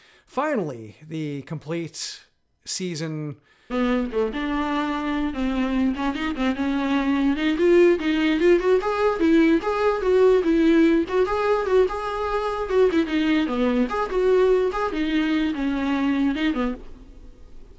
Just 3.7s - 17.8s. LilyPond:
\new Staff \with { instrumentName = "viola" } { \time 4/4 \tempo 4 = 147 b4 a8 d'2~ d'8 | c'4. cis'8 dis'8 c'8 cis'4~ | cis'4 dis'8 f'4 dis'4 f'8 | fis'8 gis'4 e'4 gis'4 fis'8~ |
fis'8 e'4. fis'8 gis'4 fis'8 | gis'2 fis'8 e'8 dis'4 | b4 gis'8 fis'4. gis'8 dis'8~ | dis'4 cis'2 dis'8 b8 | }